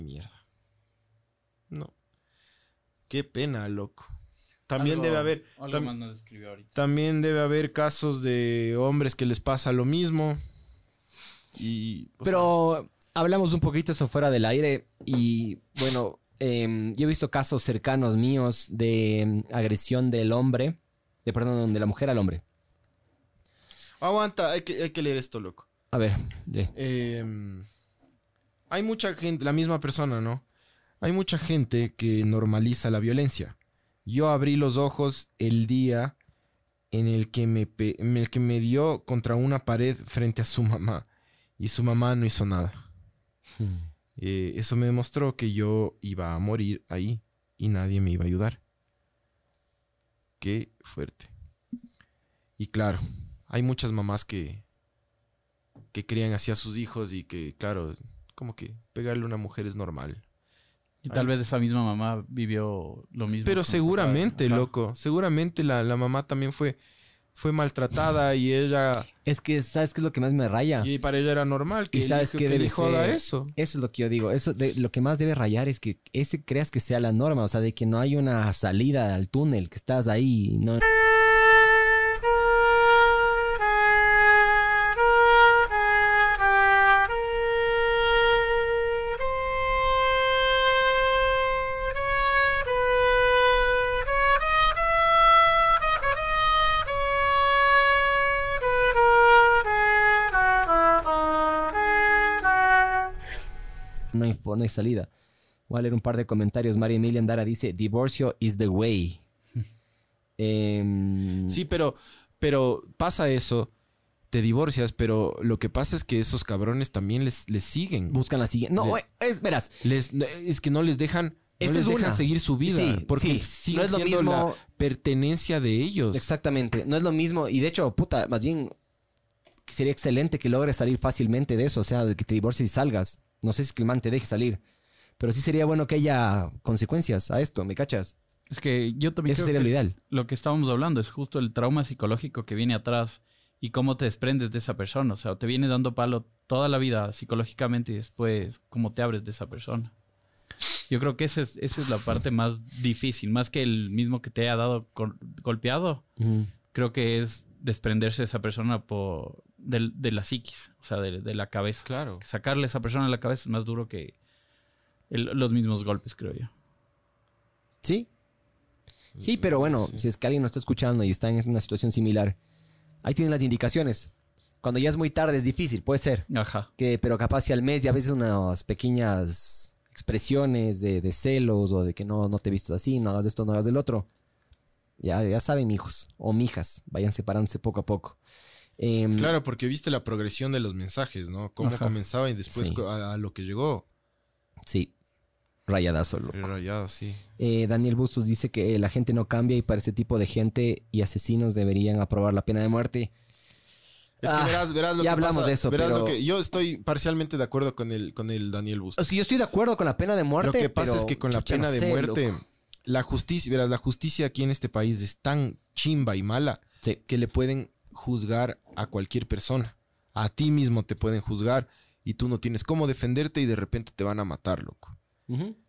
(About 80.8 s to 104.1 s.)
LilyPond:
\new Staff \with { instrumentName = "oboe" } { \time 4/4 \tempo 4 = 86 a'2 ais'2 | gis'2 ais'4 gis'4 | g'4 ais'2. | c''1 |
cis''4 b'2 cis''8 dis''8 | e''4. dis''16 cis''16 dis''4 cis''4~ | cis''4. b'8 ais'4 gis'4 | fis'8 e'8 dis'4 gis'4 fis'4 | }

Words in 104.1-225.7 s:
no, hay, no hay salida. Voy a leer un par de comentarios. María Emilia Andara dice: Divorcio is the way. Em, Sí, pero, pero pasa eso, te divorcias, pero lo que pasa es que esos cabrones también les, les siguen. Buscan la siguiente. No, es, verás. Les, es que no les dejan, no les es dejan una. seguir su vida. Sí, porque sí. No es lo siendo mismo- la pertenencia de ellos. Exactamente. No es lo mismo. Y de hecho, puta, más bien sería excelente que logres salir fácilmente de eso. O sea, de que te divorcies y salgas. No sé si es que el man te deje salir. Pero sí sería bueno que haya consecuencias a esto, ¿me cachas? Es que yo también Eso creo sería que lo ideal. Lo que estábamos hablando es justo el trauma psicológico que viene atrás y cómo te desprendes de esa persona. O sea, te viene dando palo toda la vida psicológicamente y después cómo te abres de esa persona. Yo creo que esa es, esa es la parte más difícil, más que el mismo que te haya dado gol- golpeado. Creo que es desprenderse de esa persona por, del- de, la psiquis, o sea, de, de la cabeza. Claro. Sacarle a esa persona de la cabeza es más duro que el- los mismos golpes, creo yo. Sí. Sí, pero bueno, si es que alguien nos está escuchando y está en una situación similar, ahí tienen las indicaciones. Cuando ya es muy tarde es difícil, puede ser. Ajá. Que, pero capaz si al mes y a veces unas pequeñas expresiones de, de celos o de que no, no te vistas así, no hagas esto, no hagas del otro. Ya, ya saben, hijos o mijas, vayan separándose poco a poco. Em, Claro, porque viste la progresión de los mensajes, ¿no? Cómo Ajá. comenzaba y después Sí. a, a lo que llegó. Sí, rayadazo. loco. Era ya así. Eh, Daniel Bustos dice que la gente no cambia y para ese tipo de gente y asesinos deberían aprobar la pena de muerte. Es Ah, que verás, verás lo ya que hablamos pasa, de eso, verás pero- lo que yo estoy parcialmente de acuerdo con el con el Daniel Bustos. Es que yo estoy de acuerdo con la pena de muerte. Lo que pasa pero, es que con la pena no de muerte, loco. la justicia, verás, la justicia aquí en este país es tan chimba y mala Sí. que le pueden juzgar a cualquier persona. A ti mismo te pueden juzgar y tú no tienes cómo defenderte y de repente te van a matar, loco.